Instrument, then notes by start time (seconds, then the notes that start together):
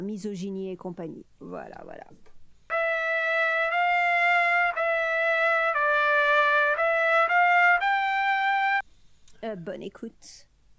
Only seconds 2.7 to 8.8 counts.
trumpet
2.70 E5
3.71 F5
4.76 E5
5.74 D5
6.77 E5
7.28 F5
7.80 G5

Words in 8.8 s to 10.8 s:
Euh, bonne écoute.